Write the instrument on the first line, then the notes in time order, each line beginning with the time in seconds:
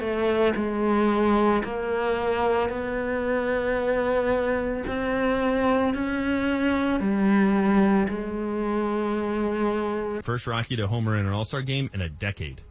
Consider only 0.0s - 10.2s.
cello
0.00 A3
0.56 G#3
1.63 A#3
2.69 B3
4.87 C4
5.94 C#4
7.00 G3
8.08 G#3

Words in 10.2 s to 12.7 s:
First Rocky to homer in an All-Star game in a decade.